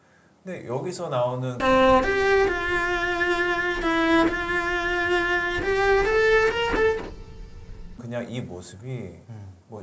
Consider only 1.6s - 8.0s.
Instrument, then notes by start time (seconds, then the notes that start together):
cello
1.60 C4
2.03 G4
2.48 F4
3.82 E4
4.27 F4
5.62 G4
6.05 A4
6.50 A#4
6.75 A4